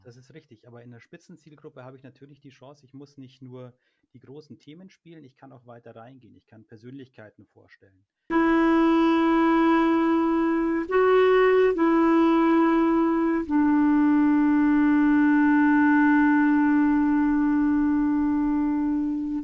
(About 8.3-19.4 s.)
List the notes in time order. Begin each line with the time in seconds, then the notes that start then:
8.30 E4
10.88 F#4
11.74 E4
13.46 D4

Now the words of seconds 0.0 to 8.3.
Das ist richtig, aber in der Spitzenzielgruppe habe ich natürlich die Chance, ich muss nicht nur die großen Themen spielen, ich kann auch weiter reingehen, ich kann Persönlichkeiten vorstellen.